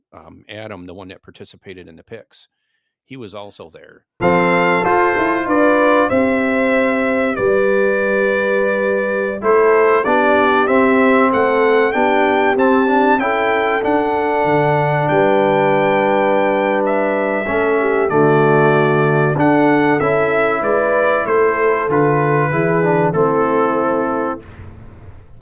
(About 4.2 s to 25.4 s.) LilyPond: <<
  \new Staff \with { instrumentName = "trumpet" } { \time 4/4 \tempo 4 = 95 f''4 c''4 d''4 e''4~ | e''4 d''2.~ | d''16 c''4 d''4 e''4 fis''8.~ | fis''16 g''4 a''4 g''4 fis''8.~ |
fis''4~ fis''16 g''2~ g''8. | e''2 d''2 | fis''4 e''4 d''4 c''4 | b'2 a'2 | }
  \new Staff \with { instrumentName = "horn" } { \time 4/4 a'2 b'4 c''4~ | c''4 b'2.~ | b'16 a'4 g'2 a'8.~ | a'16 g'2 a'4.~ a'16~ |
a'4~ a'16 b'2~ b'8.~ | b'4 a'8 g'8 fis'2 | a'2 b'4 a'4~ | a'4 gis'4 e'2 | }
  \new Staff \with { instrumentName = "trombone" } { \time 4/4 c'4 f'2 g'4~ | g'1~ | g'16 e'4 d'4 c'4.~ c'16~ | c'16 d'4 c'8 d'8 e'4 d'8.~ |
d'1~ | d'4 cis'4 a2 | d'4 e'2. | f'4 e'8 d'8 c'2 | }
  \new Staff \with { instrumentName = "tuba" } { \time 4/4 f4 f'8 e'8 d'4 c'4~ | c'4 g2.~ | g16 a4 b4 c'4 a8.~ | a16 b4 c'4 cis'4 d'8.~ |
d'16 d4 g2~ g8.~ | g4 a4 d2 | d'4 cis'4 gis4 a4 | d4 e4 a2 | }
>>